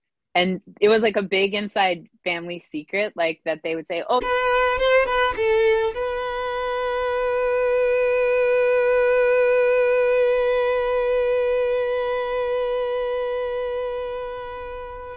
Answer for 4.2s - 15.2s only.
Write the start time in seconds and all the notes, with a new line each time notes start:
4.22 B4
4.78 C5
5.05 B4
5.36 A4
5.94 B4